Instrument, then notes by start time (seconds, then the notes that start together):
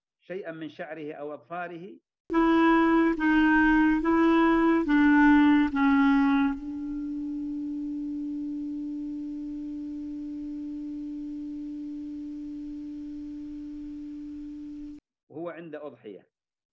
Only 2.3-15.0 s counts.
clarinet
2.30 E4
3.17 D#4
4.01 E4
4.85 D4
5.71 C#4
6.53 D4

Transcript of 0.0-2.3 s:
شيئا من شعره أو أظفاره